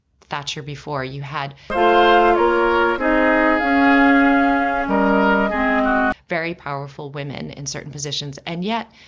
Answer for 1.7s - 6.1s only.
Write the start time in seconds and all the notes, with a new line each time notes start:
1.70 A3 F4 C5 F5
2.34 A#3 A#4 C#5
2.97 C4 D#4 G#4 D#5
3.59 C#4 F5
4.87 G3 A#4 D#5
5.50 G#3 C4 G#4
5.84 F#4